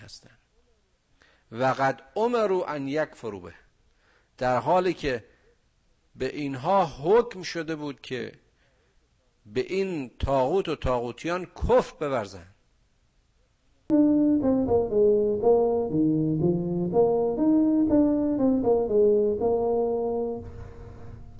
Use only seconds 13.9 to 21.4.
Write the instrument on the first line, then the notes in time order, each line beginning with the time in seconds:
tuba
13.90 D4
14.42 C4
14.67 A#3
14.90 G#3
15.42 A#3
15.90 D#3
16.41 F3
16.92 A#3
17.37 D#4
17.89 D4
18.38 C4
18.63 A#3
18.88 G#3
19.40 A#3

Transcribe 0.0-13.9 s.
هستند. و قد امرو ان یک به. در حالی که به اینها حکم شده بود که به این تاغوت و تاغوتیان کف بورزند